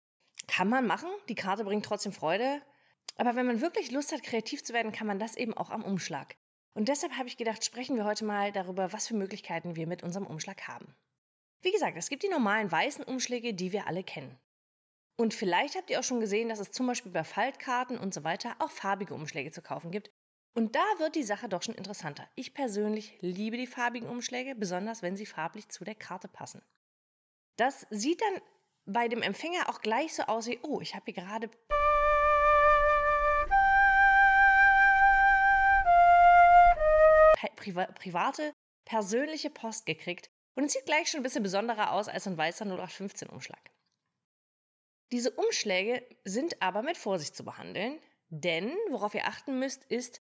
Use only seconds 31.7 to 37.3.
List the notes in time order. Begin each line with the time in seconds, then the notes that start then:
31.70 D5
33.50 G5
35.84 F5
36.75 D#5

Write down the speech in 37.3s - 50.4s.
private, persönliche Post gekriegt und es sieht gleich schon ein bisschen besonderer aus als ein weißer 0815-Umschlag. Diese Umschläge sind aber mit Vorsicht zu behandeln, denn worauf ihr achten müsst, ist,